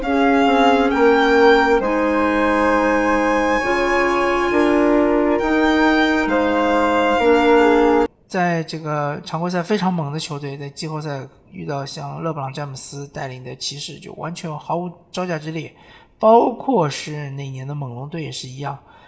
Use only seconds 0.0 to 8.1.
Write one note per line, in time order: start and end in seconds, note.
0.00 0.45 C#4
0.00 0.93 G#4
0.00 0.90 F5
0.06 1.82 C#4
0.45 0.90 C4
0.90 1.80 A#3
0.90 1.80 A#4
0.90 1.80 G5
1.80 3.59 G#3
1.80 3.61 D#4
1.80 3.59 C5
1.80 5.38 G#5
3.59 4.50 C#3
3.59 5.41 F4
3.59 4.49 C#5
4.50 5.40 D4
4.50 6.30 A#4
5.38 6.26 D#4
5.38 7.20 D#4
5.38 6.27 G5
6.26 7.16 G#3
6.26 7.19 C5
6.26 8.06 F5
7.18 8.06 A#3
7.18 8.06 D4
7.18 7.60 A#4
7.60 8.05 G#4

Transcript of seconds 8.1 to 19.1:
在这个常规赛非常猛的球队，在季后赛遇到像勒布朗詹姆斯带领的骑士，就完全毫无招架之力。包括是那年的猛龙队也是一样，